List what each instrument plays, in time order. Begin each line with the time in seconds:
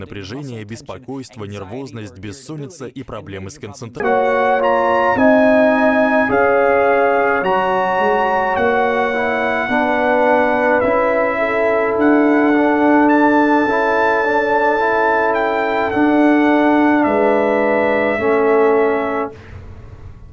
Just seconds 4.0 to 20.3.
4.00 tuba A#3, trombone F#4, horn C#5, trumpet F#5
4.59 trombone F4, trumpet A#5
5.15 tuba C4, trombone D#4, horn D#5, trumpet G#5
6.28 tuba C#4, trombone G#4, horn C#5, trumpet F5
7.42 tuba F#3, trombone F#4, trumpet A#5
7.99 tuba G#3
8.55 tuba A#3, trumpet F#5
9.14 trombone E4
9.67 tuba B3, trombone D4, horn B4
10.80 tuba C#4, trombone E4, trumpet E5
11.38 horn A4
11.96 tuba D4, trumpet F#5
12.54 trombone D4
13.08 trumpet A5
13.65 tuba C#4, trombone E4
14.24 trombone D4
14.79 trombone E4
15.34 trumpet G5
15.90 tuba D4, trombone D4, trumpet F#5
17.03 tuba G#3, horn B4, trumpet E5
18.18 tuba A3, trombone C#4, horn A4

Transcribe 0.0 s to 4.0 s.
напряжение, беспокойство, нервозность, бессонница и проблемы с концентрацией